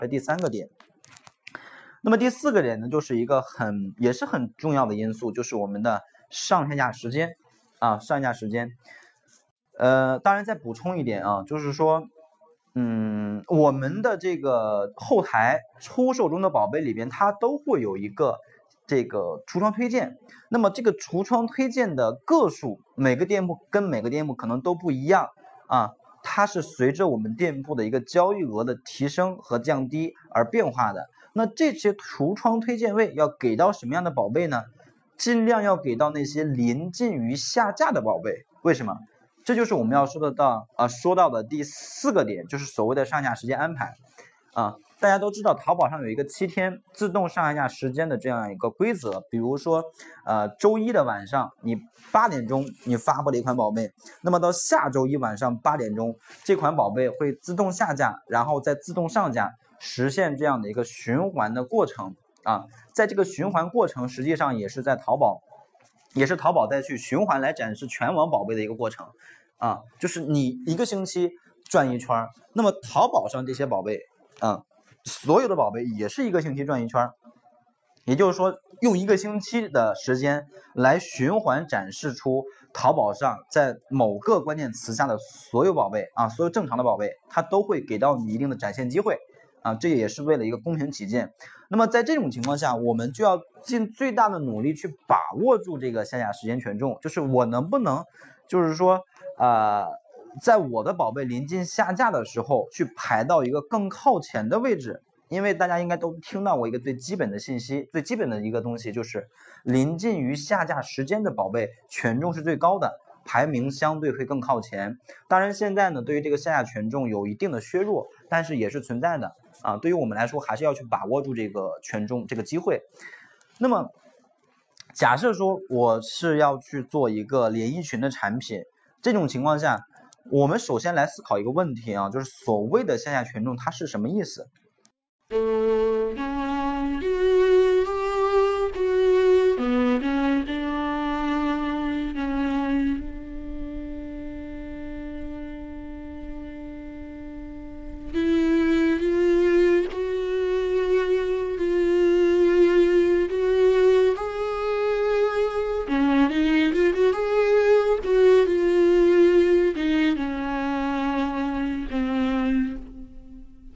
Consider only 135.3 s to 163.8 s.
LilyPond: \new Staff \with { instrumentName = "viola" } { \time 4/4 \tempo 4 = 70 a4 cis'4 fis'4 g'4 | fis'4 b8 cis'8 d'2 | cis'4 d'2.~ | d'2. e'4 |
f'4 fis'2 f'4~ | f'4 fis'4 gis'2 | cis'8 dis'8 f'16 fis'16 gis'4 fis'8 f'4~ | f'8 dis'8 cis'2 c'4 | }